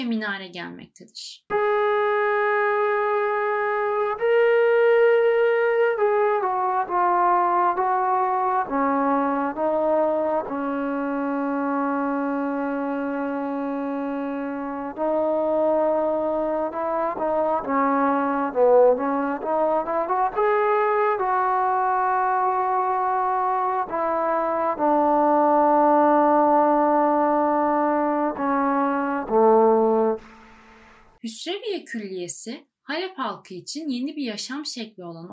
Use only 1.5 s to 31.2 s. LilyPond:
\new Staff \with { instrumentName = "trombone" } { \time 4/4 \tempo 4 = 67 gis'2. ais'4~ | ais'4 gis'8 fis'8 f'4 fis'4 | cis'4 dis'4 cis'2~ | cis'2. dis'4~ |
dis'4 e'8 dis'8 cis'4 b8 cis'8 | dis'8 e'16 fis'16 gis'4 fis'2~ | fis'4 e'4 d'2~ | d'2 cis'4 a4 | }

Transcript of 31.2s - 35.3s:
Hüsreviye Külliyesi Halep halkı için yeni bir yaşam şekli olan